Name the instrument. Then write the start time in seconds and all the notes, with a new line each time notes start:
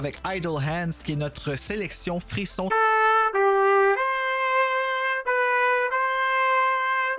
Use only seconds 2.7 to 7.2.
trumpet
2.70 A4
3.33 G4
3.96 C5
5.25 B4
5.90 C5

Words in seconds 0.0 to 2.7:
avec Idle Hands, qui est notre sélection Frisson